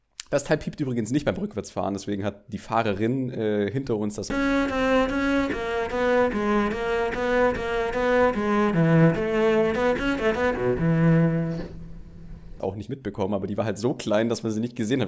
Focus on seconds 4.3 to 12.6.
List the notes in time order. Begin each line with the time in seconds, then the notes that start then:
4.30 C#4
4.69 C4
5.09 C#4
5.52 A#3
5.90 B3
6.32 G#3
6.71 A#3
7.14 B3
7.55 A#3
7.93 B3
8.34 G#3
8.74 E3
9.15 A3
9.75 B3
9.98 C#4
10.18 A3
10.34 B3
10.56 B2
10.78 E3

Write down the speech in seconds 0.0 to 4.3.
das Teil piept übrigens nicht beim Rückwärtsfahren, deswegen hat die Fahrerin äh, hinter uns das